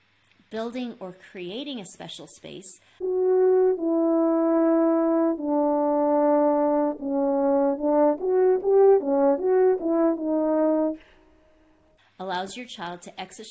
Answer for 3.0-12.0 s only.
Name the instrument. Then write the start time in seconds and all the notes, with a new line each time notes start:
horn
3.00 F#4
3.77 E4
5.37 D4
6.99 C#4
7.77 D4
8.20 F#4
8.62 G4
9.00 C#4
9.38 F#4
9.80 E4
10.16 D#4